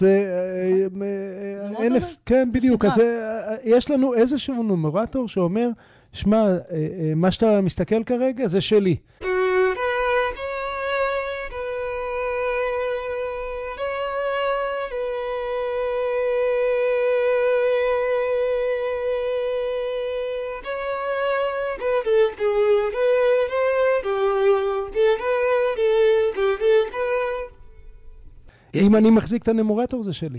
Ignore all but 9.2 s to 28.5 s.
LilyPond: \new Staff \with { instrumentName = "violin" } { \time 4/4 \tempo 4 = 105 fis'4 b'4 cis''2 | b'1 | cis''2 b'2~ | b'1~ |
b'1 | cis''2 b'8 a'8 gis'4 | b'4 c''4 g'4. a'8 | b'4 a'4 g'8 a'8 b'4 | }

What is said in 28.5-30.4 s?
אם אני מחזיק את הנומרטור זה שלי.